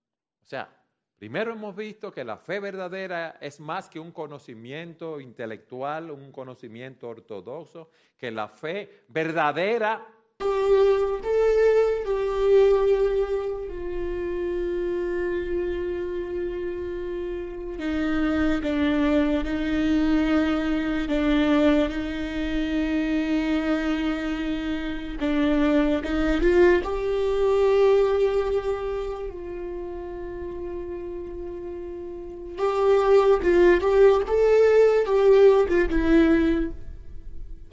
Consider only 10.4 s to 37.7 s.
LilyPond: \new Staff \with { instrumentName = "viola" } { \time 4/4 \tempo 4 = 73 g'4 a'4 g'2 | f'1~ | f'4 dis'4 d'4 dis'4~ | dis'4 d'4 dis'2~ |
dis'2 d'4 dis'8 f'8 | g'2. f'4~ | f'2. g'4 | f'8 g'8 a'4 g'8. f'16 e'4 | }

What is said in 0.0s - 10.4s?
O sea, Primero hemos visto que la fe verdadera es más que un conocimiento intelectual, un conocimiento ortodoxo, que la fe verdadera